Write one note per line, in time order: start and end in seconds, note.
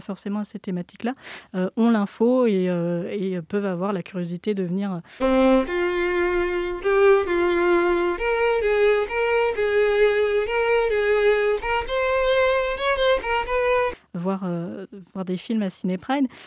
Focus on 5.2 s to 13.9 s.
5.20 5.65 C4
5.67 6.81 F4
6.83 7.26 G4
7.26 8.18 F4
8.18 8.61 A#4
8.61 9.07 G#4
9.08 9.54 A#4
9.55 10.46 G#4
10.46 10.90 A#4
10.90 11.58 G#4
11.61 11.84 A#4
11.87 12.77 C5
12.77 12.96 C#5
12.96 13.19 C5
13.22 13.45 A#4
13.46 13.92 B4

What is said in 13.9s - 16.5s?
voir, voir des films à Ciné Pride.